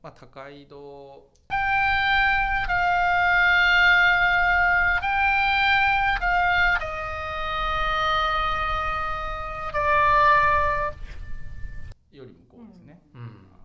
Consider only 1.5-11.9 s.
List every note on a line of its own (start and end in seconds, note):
1.50 2.68 G5
2.68 5.01 F5
5.01 6.19 G5
6.20 6.79 F5
6.79 9.73 D#5
9.73 10.91 D5